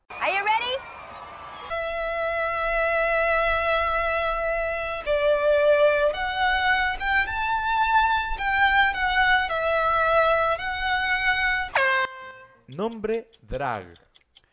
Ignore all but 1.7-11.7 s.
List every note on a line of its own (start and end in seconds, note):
1.70 5.03 E5
5.05 6.13 D5
6.13 6.96 F#5
6.99 7.26 G5
7.26 8.37 A5
8.38 8.93 G5
8.93 9.49 F#5
9.49 10.58 E5
10.58 11.69 F#5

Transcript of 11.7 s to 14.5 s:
Nombre drag.